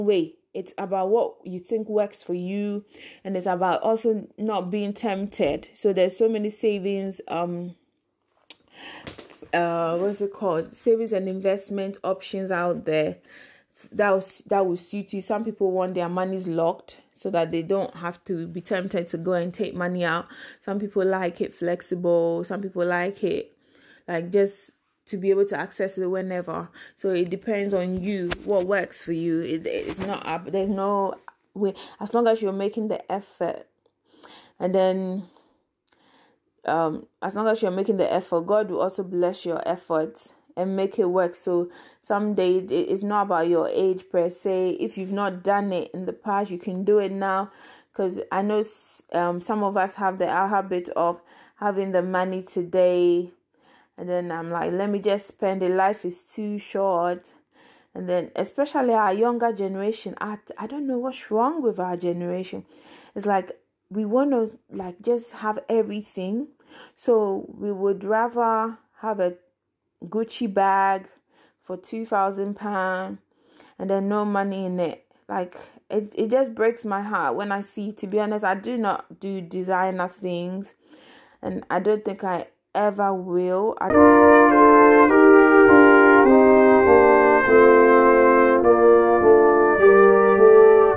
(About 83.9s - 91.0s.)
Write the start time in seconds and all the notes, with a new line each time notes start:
83.90 D4 F4 A#4 D5
84.49 A4 C5
85.08 D#4 G4 A#4
85.68 D4 F4
86.23 C4 D#4 C5
86.84 A#3 D4
87.45 A3 C4 F4
88.61 A#3 D5
89.20 A3 D4
89.78 G3 G4
89.84 A#4
90.36 A3 A4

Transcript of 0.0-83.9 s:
way. It's about what you think works for you and it's about also not being tempted. So there's so many savings um uh what's it called? Savings and investment options out there that was that will suit you some people want their money's locked so that they don't have to be tempted to go and take money out. Some people like it flexible, some people like it like just to be able to access it whenever. So it depends on you what works for you. It, it's not. There's no way as long as you're making the effort, and then um, as long as you're making the effort, God will also bless your efforts and make it work. So someday it's not about your age per se. If you've not done it in the past, you can do it now. Because I know um, some of us have the habit of having the money today and then I'm like, let me just spend it. Life is too short. And then, especially our younger generation, I, I don't know what's wrong with our generation. It's like we want to like just have everything. So we would rather have a Gucci bag for two thousand pound and then no money in it. Like it, it just breaks my heart when I see. To be honest, I do not do designer things, and I don't think I ever will. I